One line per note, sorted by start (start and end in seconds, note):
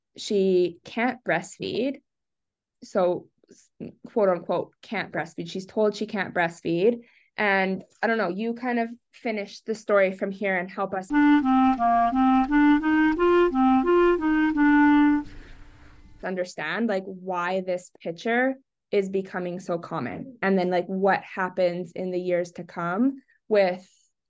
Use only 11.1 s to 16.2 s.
11.10 11.41 D4
11.41 11.76 C4
11.77 12.11 A#3
12.11 12.46 C4
12.48 12.79 D4
12.79 13.14 D#4
13.16 13.50 F4
13.50 13.83 C4
13.83 14.18 F4
14.18 14.52 D#4
14.53 15.22 D4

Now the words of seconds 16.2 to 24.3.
understand like why this picture is becoming so common. And then like what happens in the years to come with